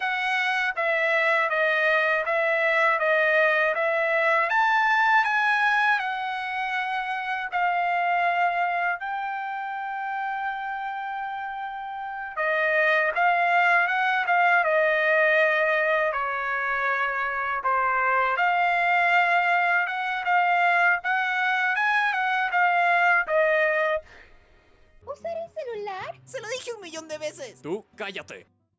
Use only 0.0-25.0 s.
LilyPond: \new Staff \with { instrumentName = "trumpet" } { \time 4/4 \tempo 4 = 80 fis''4 e''4 dis''4 e''4 | dis''4 e''4 a''4 gis''4 | fis''2 f''2 | g''1~ |
g''8 dis''4 f''4 fis''8 f''8 dis''8~ | dis''4. cis''2 c''8~ | c''8 f''2 fis''8 f''4 | fis''4 gis''8 fis''8 f''4 dis''4 | }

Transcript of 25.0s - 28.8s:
¿Usar el celular? Se lo dije un millón de veces. Tú, cállate.